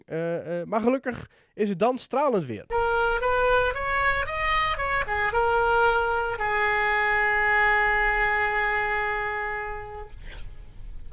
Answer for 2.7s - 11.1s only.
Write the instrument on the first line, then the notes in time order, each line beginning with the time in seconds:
oboe
2.70 A#4
3.21 B4
3.74 C#5
4.26 D#5
4.77 C#5
5.07 G#4
5.32 A#4
6.38 G#4